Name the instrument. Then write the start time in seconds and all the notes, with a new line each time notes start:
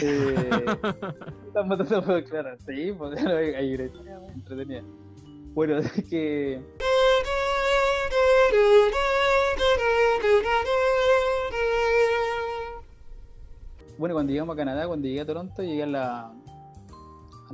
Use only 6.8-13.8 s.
violin
6.80 C5
7.24 C#5
8.10 C5
8.51 G#4
8.92 C#5
9.58 C5
9.77 A#4
10.21 G#4
10.43 A#4
10.64 C5
11.50 A#4